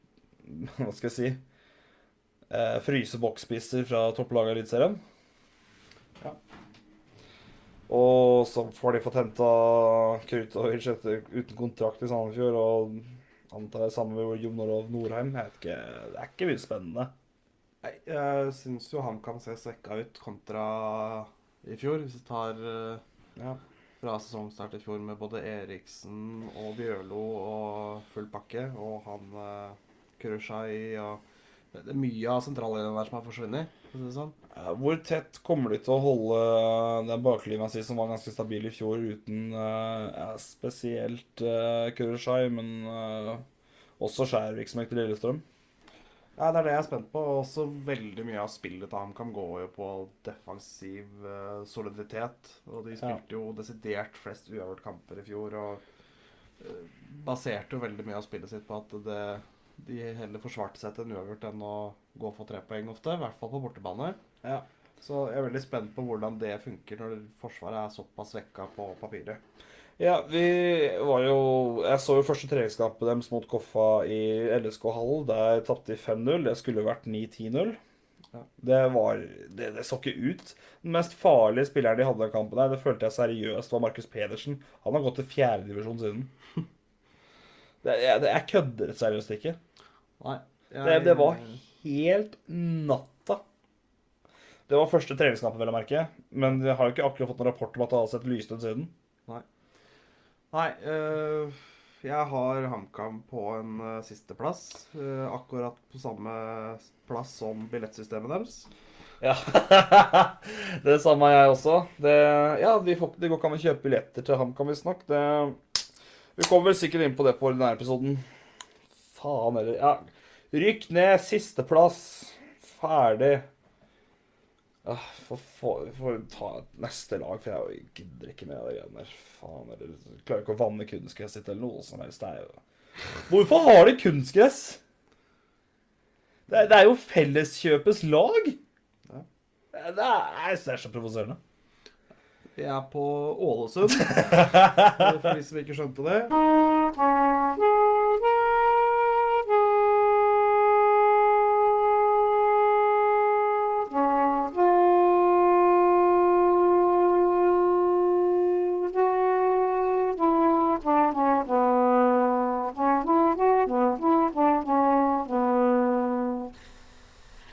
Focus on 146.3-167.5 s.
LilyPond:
\new Staff \with { instrumentName = "saxophone" } { \time 4/4 \tempo 4 = 95 dis'4 cis'4 gis'4 ais'4~ | ais'4 gis'2.~ | gis'1 | cis'4 f'2.~ |
f'1 | fis'2 e'4 d'8 cis'8 | b2 cis'8 e'8 fis'8 b8 | e'8 d'8 cis'4 b2 | }